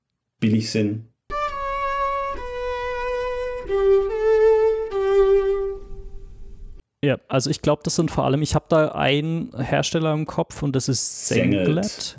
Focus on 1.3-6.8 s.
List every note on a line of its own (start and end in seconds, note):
1.30 1.49 D5
1.49 2.35 C#5
2.36 3.65 B4
3.67 4.09 G4
4.09 4.90 A4
4.90 5.76 G4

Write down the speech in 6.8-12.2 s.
Ja, also ich glaube, das sind vor allem, ich habe da einen Hersteller im Kopf und das ist Senglet.